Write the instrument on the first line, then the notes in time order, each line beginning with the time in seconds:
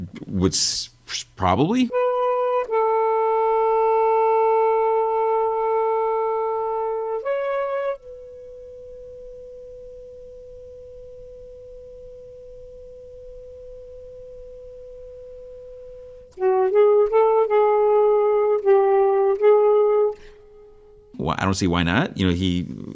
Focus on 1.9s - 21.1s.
saxophone
1.90 B4
2.67 A4
7.22 C#5
7.97 B4
16.36 F#4
16.71 G#4
17.09 A4
17.47 G#4
18.61 G4
19.38 G#4